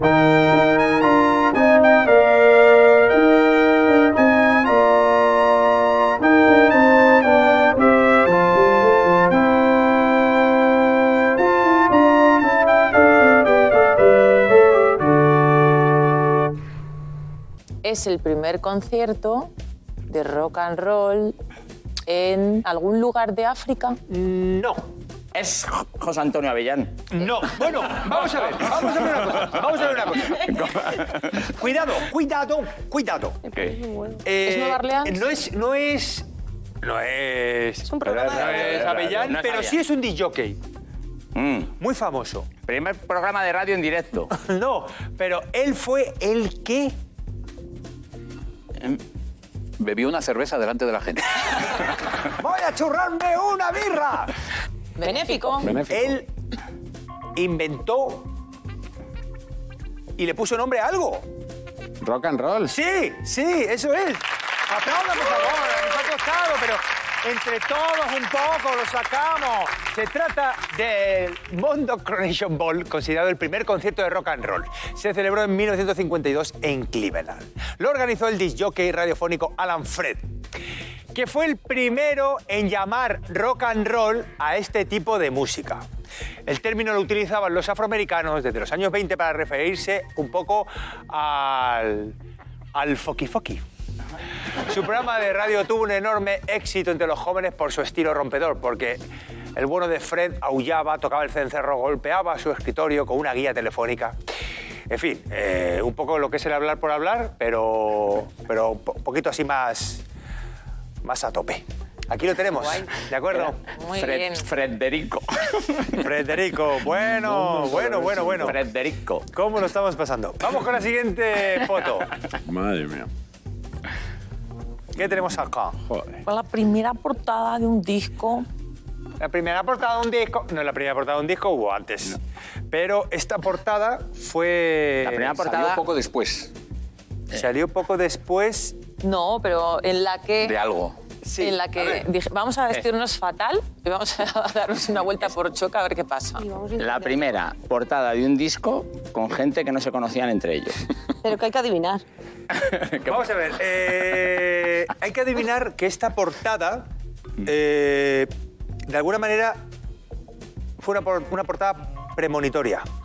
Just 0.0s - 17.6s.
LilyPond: <<
  \new Staff \with { instrumentName = "trumpet" } { \time 4/4 \tempo 4 = 116 g''4. gis''8 ais''4 gis''8 g''8 | f''2 g''2 | gis''4 ais''2. | g''4 a''4 g''4 e''4 |
a''2 g''2~ | g''2 a''4 ais''4 | a''8 g''8 f''4 g''8 f''8 e''4~ | e''4 d''2. | }
  \new Staff \with { instrumentName = "horn" } { \time 4/4 ais'2. dis''4 | d''2 dis''2~ | dis''4 d''2. | ais'4 c''4 d''4 c''4~ |
c''1~ | c''2. d''4 | e''4 d''2. | cis''4 a'2. | }
  \new Staff \with { instrumentName = "trombone" } { \time 4/4 dis'2 f'4 dis'4 | ais'1 | dis'4 f'2. | dis'2 d'4 g'4 |
f'2 e'2~ | e'2 f'2 | e'4 a'4 g'8 a'8 b'4 | a'8 g'8 fis'2. | }
  \new Staff \with { instrumentName = "tuba" } { \time 4/4 dis4 dis'4 d'4 c'4 | ais2 dis'4. d'8 | c'4 ais2. | dis'8 d'8 c'4 b4 c'4 |
f8 g8 a8 f8 c'2~ | c'2 f'8 e'8 d'4 | cis'4 d'8 c'8 b8 a8 g4 | a4 d2. | }
>>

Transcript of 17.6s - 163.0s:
Es el primer concierto de rock and roll en algún lugar de África. No. Es José Antonio Avellán. No. Bueno, vamos a ver. Vamos a ver una cosa. Vamos a ver una cosa. Cuidado, cuidado, cuidado. Eh, ¿Es Nueva Orleans? No es, no es, no es. Es un programa no de... es Avellán, No es pero sí es un DJ, Mm. muy famoso. Primer programa de radio en directo. No, pero él fue el que. Bebió una cerveza delante de la gente. ¡Voy a churrarme una birra! Benéfico. Benéfico. Él inventó y le puso nombre a algo. Rock and roll. Sí, sí, eso es. Aplaudan, por favor, nos ha costado, pero entre todos un poco lo sacamos. Se trata del Mondo Coronation Ball, considerado el primer concierto de rock and roll. Se celebró en 1952 en Cleveland. Lo organizó el disc jockey radiofónico Alan Fred, que fue el primero en llamar rock and roll a este tipo de música. El término lo utilizaban los afroamericanos desde los años 20 para referirse un poco al, al foki foki. Su programa de radio tuvo un enorme éxito entre los jóvenes por su estilo rompedor, porque el bueno de Fred aullaba, tocaba el cencerro, golpeaba su escritorio con una guía telefónica. En fin, eh, un poco lo que es el hablar por hablar, pero, pero un po- poquito así más, más a tope. Aquí lo tenemos, ¿de acuerdo? Muy Fred- bien. Frederico. Frederico, bueno, bueno, bueno, bueno. Frederico. ¿Cómo lo estamos pasando? Vamos con la siguiente foto. Madre mía. ¿Qué tenemos acá? Joder. Fue la primera portada de un disco. La primera portada de un disco, no, la primera portada de un disco hubo antes, pero esta portada fue... La primera portada- Salió poco después Salió poco después, No, pero en la que. de algo. Sí, en la que dije, vamos a vestirnos fatal y vamos a darnos una vuelta por choca a ver qué pasa. La primera portada de un disco con gente que no se conocían entre ellos. Pero que hay que adivinar. Vamos a ver, eh, hay que adivinar que esta portada, eh, de alguna manera, fue una, por- una portada premonitoria